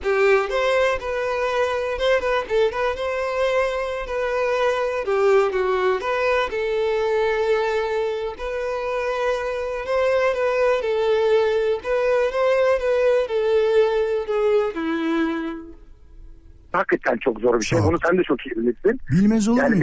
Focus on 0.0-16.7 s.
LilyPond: \new Staff \with { instrumentName = "violin" } { \time 4/4 \tempo 4 = 122 g'4 c''4 b'2 | c''8 b'8 a'8 b'8 c''2~ | c''16 b'2 g'4 fis'8.~ | fis'16 b'4 a'2~ a'8.~ |
a'4 b'2. | c''4 b'4 a'2 | b'4 c''4 b'4 a'4~ | a'4 gis'4 e'2 | }